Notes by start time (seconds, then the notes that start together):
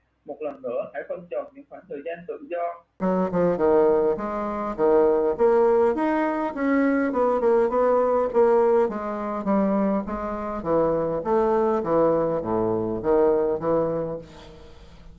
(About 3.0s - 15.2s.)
3.00 F#3
3.31 F3
3.57 D#3
4.16 G#3
4.76 D#3
5.37 A#3
5.94 D#4
6.54 C#4
7.12 B3
7.40 A#3
7.69 B3
8.33 A#3
8.88 G#3
9.44 G3
10.06 G#3
10.62 E3
11.24 A3
11.83 E3
12.41 A2
13.02 D#3
13.59 E3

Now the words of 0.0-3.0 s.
một lần nữa, hãy phân chọn những khoảng thời gian tự do